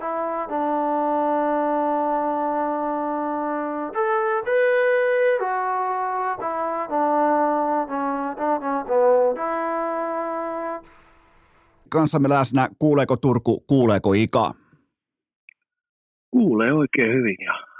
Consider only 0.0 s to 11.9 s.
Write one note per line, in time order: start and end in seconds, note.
0.00 0.49 E4
0.49 3.93 D4
3.94 4.43 A4
4.45 5.39 B4
5.39 6.38 F#4
6.40 6.89 E4
6.89 7.87 D4
7.87 8.37 C#4
8.38 8.60 D4
8.60 8.85 C#4
8.87 9.36 B3
9.36 10.83 E4